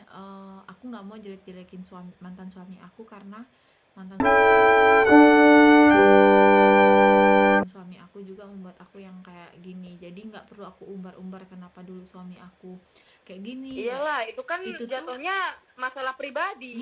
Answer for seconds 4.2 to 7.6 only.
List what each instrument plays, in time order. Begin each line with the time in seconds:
4.20 tuba C#4, trombone E4, horn A4, trumpet G5
5.05 trombone D4, tuba D4, trumpet F#5
5.90 tuba G3, horn B4, trumpet G5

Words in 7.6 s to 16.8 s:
suami aku juga membuat aku yang kayak gini. Jadi nggak perlu aku umbar-umbar kenapa dulu suami aku kayak gini. iyalah itu kan Itu tuh- jatuhnya masalah pribadi